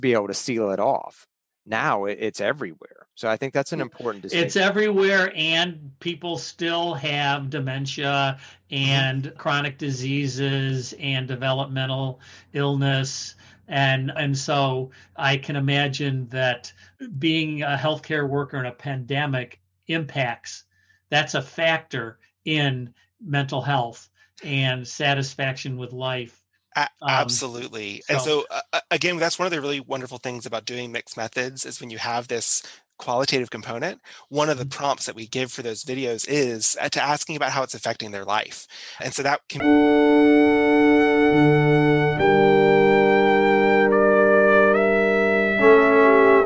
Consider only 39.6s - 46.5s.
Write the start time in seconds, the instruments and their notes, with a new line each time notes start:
39.60 trombone D4, tuba D4, horn A4, trumpet F#5
41.31 tuba D3
42.18 tuba G3, horn A#4, trumpet G5
43.91 trumpet D5
44.74 trumpet E5
45.57 tuba A3, trombone C#4, horn A4
46.03 horn G4